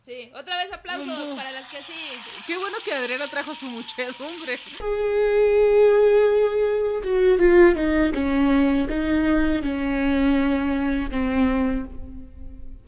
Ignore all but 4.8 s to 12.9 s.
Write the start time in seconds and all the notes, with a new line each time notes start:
4.80 G#4
7.03 F#4
7.38 F4
7.75 D#4
8.14 C#4
8.89 D#4
9.62 C#4
11.10 C4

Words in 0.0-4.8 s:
Sí, otra vez aplausos para las que sí. Qué bueno que Adriana trajo su muchedumbre.